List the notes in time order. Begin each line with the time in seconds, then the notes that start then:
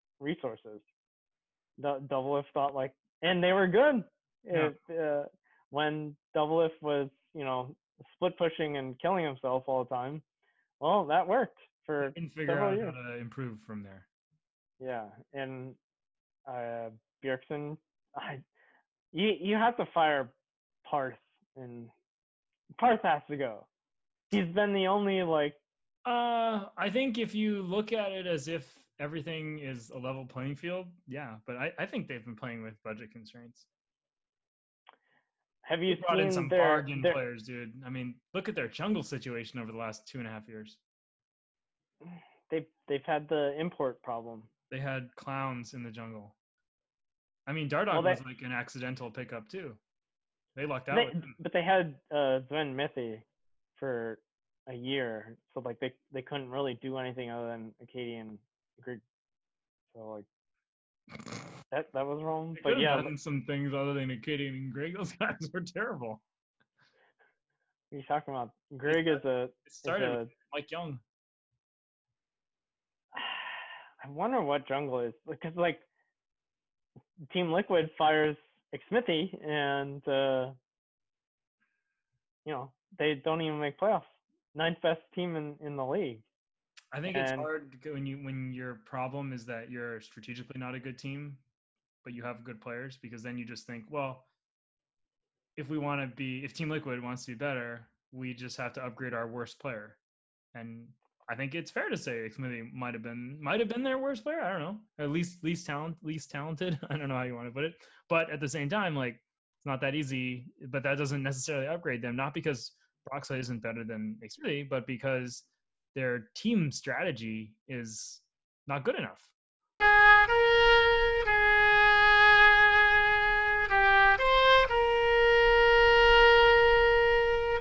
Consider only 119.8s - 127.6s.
119.80 G#4
120.28 A#4
121.25 G#4
123.69 G4
124.18 C5
124.69 A#4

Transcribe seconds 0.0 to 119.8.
resources. The Doublelift thought like, and they were good. Yeah. If, uh, when Doublelift was, you know, split pushing and killing himself all the time, well, that worked for Didn't figure out years. how to improve from there. yeah, and uh, Bjergsen, I, you you have to fire Parth, and Parth has to go. He's been the only like Uh, I think if you look at it as if everything is a level playing field, yeah. But I, I think they've been playing with budget constraints. have you They brought in some their, bargain their- players, dude. I mean, look at their jungle situation over the last two and a half years. they've they've had the import problem. They had clowns in the jungle. I mean, Dardoch Well, they- was like an accidental pickup too. They lucked out They, but they had uh, Sven Mithi for a year, so like they they couldn't really do anything other than Akaadian Grig. So like that that was wrong. They But yeah, done some things other than Akaadian and Grig. Those guys were terrible. what are you talking about? Grig is a It started a MikeYeung. I wonder what jungle is because like Team Liquid fires Xmithie and uh, you know they don't even make playoffs. Ninth best team in, in the league. I think it's hard when you when your problem is that you're strategically not a good team, but you have good players because then you just think, well, if we want to be if Team Liquid wants to be better, we just have to upgrade our worst player. And I think it's fair to say Xmithie might have been might have been their worst player. I don't know. At least least talent least talented. I don't know how you want to put it. But at the same time, like it's not that easy. But that doesn't necessarily upgrade them. Not because Broxa isn't better than Xmithie, but because their team strategy is not good enough.